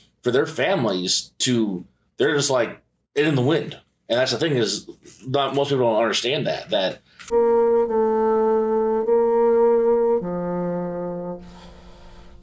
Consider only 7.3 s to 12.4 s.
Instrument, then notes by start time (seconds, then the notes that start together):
bassoon
7.30 A#3
7.87 A3
9.04 A#3
10.20 F3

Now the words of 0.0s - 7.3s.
for their families to. They're just like in the wind, and that's the thing is, not most people don't understand that that